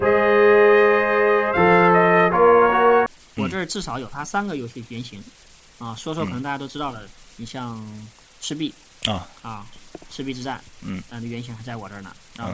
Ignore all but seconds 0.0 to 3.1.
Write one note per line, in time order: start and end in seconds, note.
0.00 1.53 G#3
0.00 1.55 G#4
0.00 2.31 C5
0.00 1.52 D#5
1.52 2.31 F3
1.52 2.31 A4
1.52 1.91 F5
1.93 2.31 D#5
2.31 3.06 A#3
2.31 2.69 F4
2.31 3.06 A#4
2.31 3.06 C#5
2.71 3.06 F#4